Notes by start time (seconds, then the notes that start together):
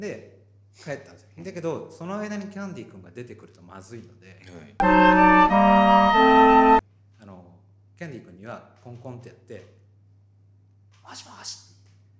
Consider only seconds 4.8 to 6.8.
4.80 F#3 D#4 C5 A5
5.16 D5
5.47 G3 A#3 D#5 A#5
6.12 A3 C4 A5